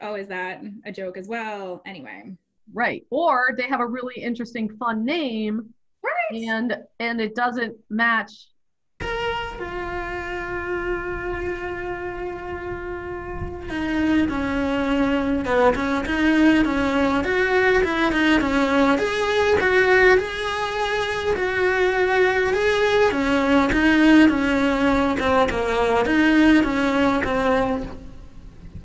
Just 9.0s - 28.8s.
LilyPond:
\new Staff \with { instrumentName = "cello" } { \time 4/4 \tempo 4 = 102 ais'4 f'2.~ | f'1 | dis'4 cis'2 b8 cis'8 | dis'4 cis'4 fis'4 e'8 dis'8 |
cis'4 gis'4 fis'4 gis'4~ | gis'4 fis'2 gis'4 | cis'4 dis'4 cis'4. c'8 | ais4 dis'4 cis'4 c'4 | }